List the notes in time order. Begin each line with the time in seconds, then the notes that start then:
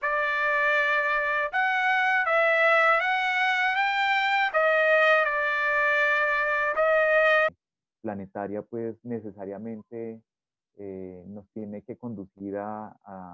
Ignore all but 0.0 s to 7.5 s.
0.02 D5
1.52 F#5
2.25 E5
3.00 F#5
3.75 G5
4.53 D#5
5.25 D5
6.75 D#5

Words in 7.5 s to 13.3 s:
planetaria, pues necesariamente nos tiene que conducir a,